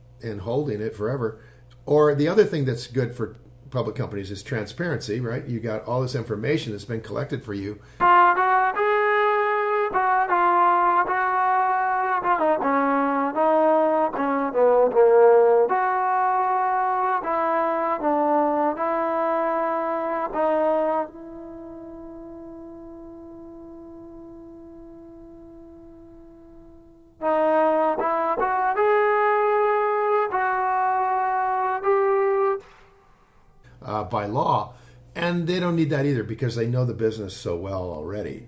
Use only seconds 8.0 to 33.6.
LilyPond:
\new Staff \with { instrumentName = "trombone" } { \time 4/4 \tempo 4 = 78 f'8 fis'8 gis'4. fis'8 f'4 | fis'4. f'16 dis'16 cis'4 dis'4 | cis'8 b8 ais4 fis'2 | e'4 d'4 e'2 |
dis'4 e'2.~ | e'1~ | e'4 dis'4 e'8 fis'8 gis'4~ | gis'4 fis'2 g'4 | }